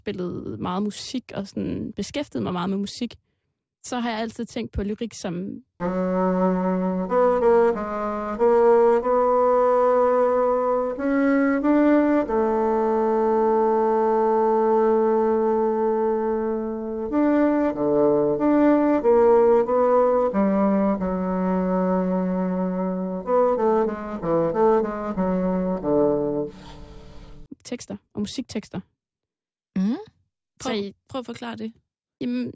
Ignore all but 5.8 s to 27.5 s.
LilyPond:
\new Staff \with { instrumentName = "bassoon" } { \time 4/4 \tempo 4 = 93 fis2 b8 ais8 gis4 | ais4 b2. | cis'4 d'4 a2~ | a1~ |
a4. d'4 d4 d'8~ | d'8 ais4 b4 g4 fis8~ | fis2. b8 a8 | gis8 e8 a8 gis8 fis4 d4 | }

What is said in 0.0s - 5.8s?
spillet meget musik og sådan, beskæftiget mig meget med musik, så har jeg altid tænkt på lyrik som